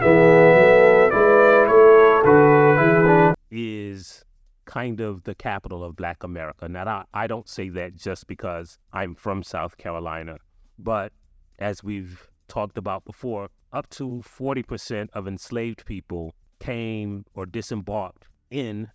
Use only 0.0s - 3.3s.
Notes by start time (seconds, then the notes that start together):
0.00 E3 B3 G#4 E5
0.54 F#3 A4
1.10 G#3 E4 B4 D5
1.66 A3 A4 C#5
2.24 D3 F#4 B4
2.76 E3 E4 G#4
3.06 D4